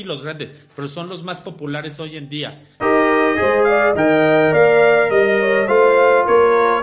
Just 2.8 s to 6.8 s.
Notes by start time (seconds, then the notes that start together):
2.80 D#4 G4 A#4 D#5
3.36 G#3 G#4 C5
3.64 D5 F5
3.93 D#3 A#4 D#5 G5
4.51 A#3 D5 F5
5.09 G3 D#5
5.39 C#5
5.67 A3 F4 C5 F5
6.24 A#3 A#4 C#5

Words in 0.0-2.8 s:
los grandes, pero son los más populares hoy en día.